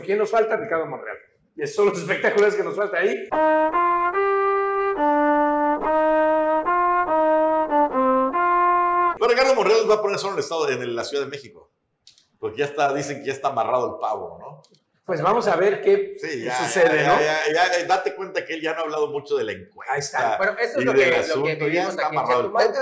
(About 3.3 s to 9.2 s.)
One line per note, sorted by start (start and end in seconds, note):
3.32 3.72 D#4
3.72 4.13 F4
4.13 4.96 G4
4.96 5.80 D4
5.84 6.65 D#4
6.65 7.07 F4
7.07 7.69 D#4
7.69 7.90 D4
7.92 8.33 C4
8.33 9.16 F4